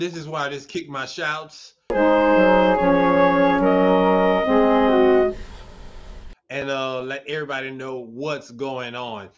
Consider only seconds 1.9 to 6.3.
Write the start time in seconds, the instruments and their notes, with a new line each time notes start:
1.90 bassoon G#3, saxophone D#4, flute G#4, clarinet C5
2.35 bassoon F#3
2.75 bassoon F3, saxophone C#4, clarinet C#5
3.59 bassoon F#3, flute A#4, clarinet D#5
4.42 saxophone C4
4.48 bassoon G#3, flute G#4
4.88 flute F#4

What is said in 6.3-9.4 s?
and uh let everybody know what's going on.